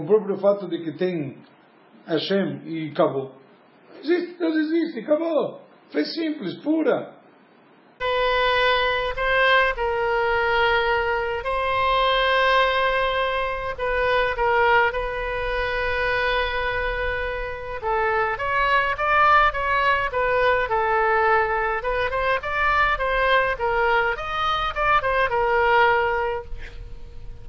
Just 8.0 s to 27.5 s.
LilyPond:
\new Staff \with { instrumentName = "oboe" } { \time 4/4 \tempo 4 = 104 b'2 c''4 ais'4~ | ais'2 c''2~ | c''2 b'4 ais'4 | b'1~ |
b'4 a'4 cis''4 d''4 | cis''4 b'4 a'2 | b'8 c''8 d''4 c''4 ais'4 | dis''4 d''8 c''8 ais'2 | }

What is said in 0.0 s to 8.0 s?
o próprio fato de que tem Hashem e acabou? Existe, Deus existe, acabou. Fé simples, pura.